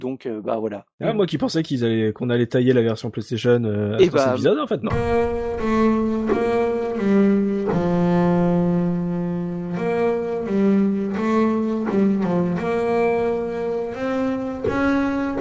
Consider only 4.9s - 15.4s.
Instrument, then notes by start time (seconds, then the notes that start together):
double bass
4.90 A#3
5.59 A3
6.32 A#3
6.98 G3
7.72 F3
9.77 A#3
10.46 G3
11.17 A3
11.90 G3
12.23 F3
12.58 A#3
13.94 C4
14.68 C#4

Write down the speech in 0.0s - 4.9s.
Donc euh, bah voilà. Ah, moi qui pensais qu'ils allaient, qu'on allait tailler la version PlayStation euh, Et après bah, épisode, en fait, non.